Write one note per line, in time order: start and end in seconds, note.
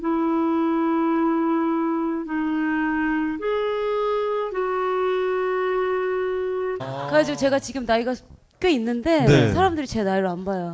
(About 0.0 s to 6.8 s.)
0.00 2.25 E4
2.25 3.38 D#4
3.39 4.51 G#4
4.51 6.78 F#4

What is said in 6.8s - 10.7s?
그래가지고 제가 지금 나이가 꽤 있는데 네. 사람들이 제 나이를 안 봐요.